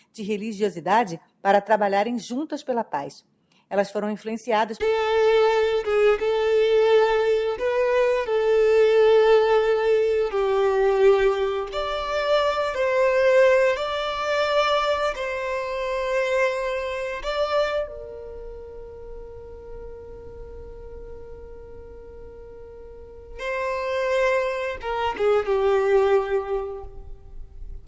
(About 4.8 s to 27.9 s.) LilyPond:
\new Staff \with { instrumentName = "violin" } { \time 4/4 \tempo 4 = 87 a'4. gis'8 a'2 | b'4 a'2. | g'2 d''4. c''8~ | c''4 d''2 c''4~ |
c''2 d''4 ais'4~ | ais'1~ | ais'2. c''4~ | c''4 ais'8 gis'8 g'2 | }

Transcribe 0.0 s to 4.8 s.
de religiosidade, para trabalharem juntas pela paz. Elas foram influenciadas